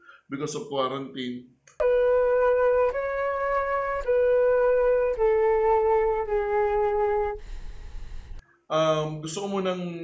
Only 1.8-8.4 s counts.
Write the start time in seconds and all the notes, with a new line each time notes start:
1.80 B4
2.92 C#5
4.04 B4
5.16 A4
6.26 G#4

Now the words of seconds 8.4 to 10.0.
Um, gusto ko munang